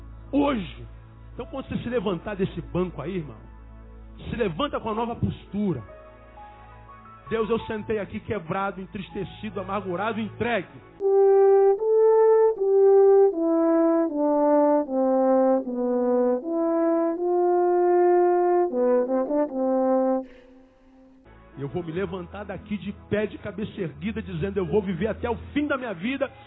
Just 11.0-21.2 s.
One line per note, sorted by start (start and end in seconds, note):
11.00 11.77 G4
11.78 12.55 A4
12.57 13.32 G4
13.32 14.08 E4
14.08 14.85 D4
14.86 15.63 C4
15.65 16.42 B3
16.42 17.16 E4
17.16 18.70 F4
18.70 19.06 B3
19.06 19.26 C4
19.28 19.47 D4
19.48 20.25 C4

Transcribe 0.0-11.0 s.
hoje. Então quando você se levantar desse banco aí, irmão, se levanta com a nova postura. Deus, eu sentei aqui quebrado, entristecido, amargurado, entregue.